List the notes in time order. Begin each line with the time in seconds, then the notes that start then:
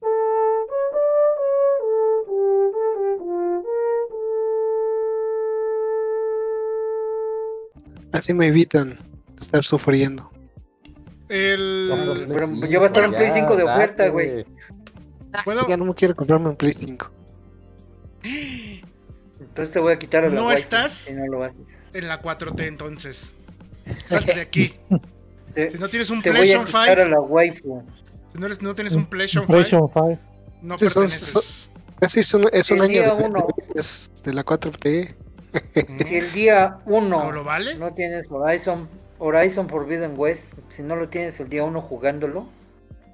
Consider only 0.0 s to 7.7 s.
0.02 A4
0.68 C#5
0.93 D5
1.36 C#5
1.79 A4
2.27 G4
2.72 A4
2.95 G4
3.19 F4
3.63 A#4
4.10 A4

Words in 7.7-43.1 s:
Así me evitan estar sufriendo. El. Pero yo va a estar en Play 5 de oferta, güey. ¿Puedo? Ya no me quiero comprarme un Play 5. Entonces te voy a quitar a la ¿No waifu estás? Si no lo haces. En la 4T entonces. Salte de aquí. Te, Si no tienes un te voy a PlayStation quitar a 5, la waifu. si no, eres- no tienes un PlayStation 5, PlayStation 5. no Sí, son- perteneces. Casi es un, es un El año día de, uno. es de la 4T. Si el día 1 ¿No lo vale? no tienes Horizon, Horizon Forbidden West, si no lo tienes el día 1 jugándolo,